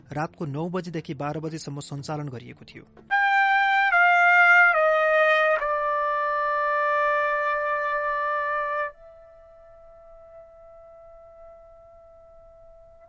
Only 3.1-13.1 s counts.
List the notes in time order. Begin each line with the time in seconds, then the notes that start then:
3.10 G5
3.91 F5
4.73 D#5
5.60 D5
8.93 E5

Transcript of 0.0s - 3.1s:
रातको नौ बजेदेखि बाह्र बजेसम्म सञ्चालन गरिएको थियो।